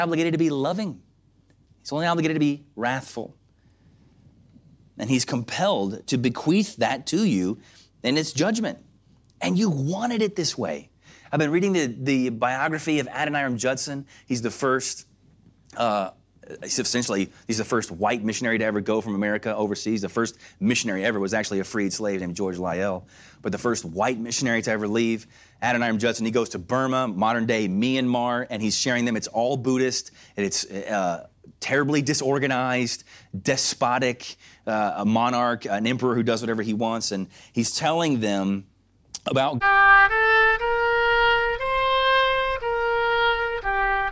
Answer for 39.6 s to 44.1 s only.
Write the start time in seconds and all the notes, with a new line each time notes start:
39.60 G4
40.09 A4
40.60 A#4
41.59 C5
42.61 A#4
43.62 G4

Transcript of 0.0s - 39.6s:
obligated to be loving. He's only obligated to be wrathful. And he's compelled to bequeath that to you in its judgment. And you wanted it this way. I've been reading the, the biography of Adoniram Judson. He's the first uh, essentially he's the first white missionary to ever go from America overseas. The first missionary ever was actually a freed slave named George Liele, but the first white missionary to ever leave. Adoniram Judson, he goes to Burma, modern day Myanmar, and he's sharing them. It's all Buddhist, and it's uh, terribly disorganized, despotic, uh, a monarch, an emperor who does whatever he wants, and he's telling them about